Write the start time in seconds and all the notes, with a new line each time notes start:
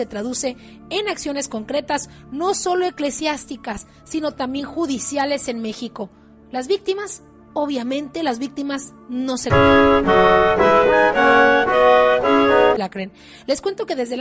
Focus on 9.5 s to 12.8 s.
9.50 C#4 E4 G#4 C#5
10.04 F#3 F#4 A4 D#5
10.58 G#3 E4 B4 E5
10.87 D#4 G#5
11.13 A#3 C#4 C#5 F#5
11.65 B3 F#4 B4 D#5
12.21 C#4 E4 G#4 C#5
12.48 B3 D#4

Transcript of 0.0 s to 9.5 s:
traduce en acciones concretas, no solo eclesiásticas, sino también judiciales en México. Las víctimas Obviamente las víctimas no se